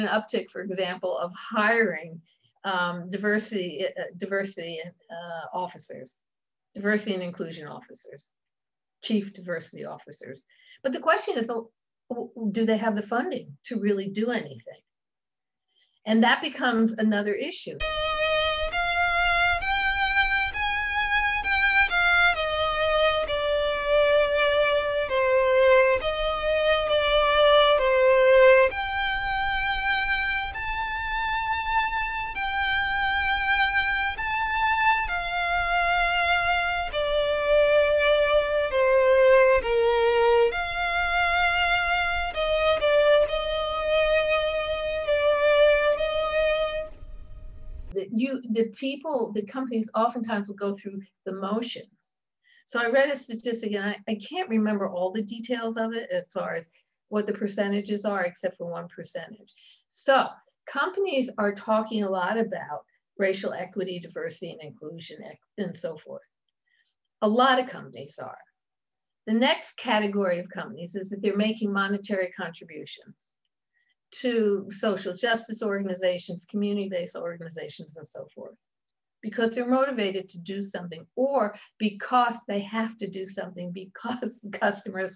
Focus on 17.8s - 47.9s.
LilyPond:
\new Staff \with { instrumentName = "violin" } { \time 4/4 \tempo 4 = 66 dis''4 f''4 g''4 gis''4 | g''8 f''8 dis''4 d''2 | c''4 dis''4 d''4 c''4 | g''2 a''2 |
g''2 a''4 f''4~ | f''4 d''2 c''4 | ais'4 f''2 dis''8 d''8 | dis''2 d''4 dis''4 | }